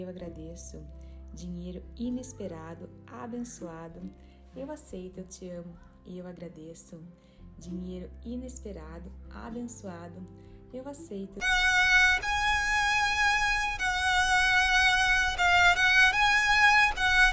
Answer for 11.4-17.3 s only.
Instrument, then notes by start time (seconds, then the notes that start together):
violin
11.40 F#5
12.22 G#5
13.78 F#5
15.38 F5
15.76 F#5
16.12 G#5
16.96 F#5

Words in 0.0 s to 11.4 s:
eu agradeço. Dinheiro inesperado, abençoado. Eu aceito, eu te amo e eu agradeço. Dinheiro inesperado, abençoado. Eu aceito,